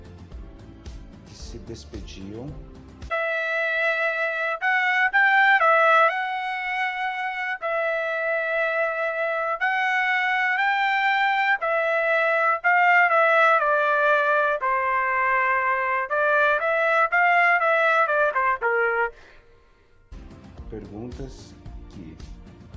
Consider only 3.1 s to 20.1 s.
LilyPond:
\new Staff \with { instrumentName = "trumpet" } { \time 4/4 \tempo 4 = 120 e''2. fis''4 | g''4 e''4 fis''2~ | fis''4 e''2.~ | e''4 fis''2 g''4~ |
g''4 e''2 f''4 | e''4 d''2 c''4~ | c''2 d''4 e''4 | f''4 e''4 d''8 c''8 ais'4 | }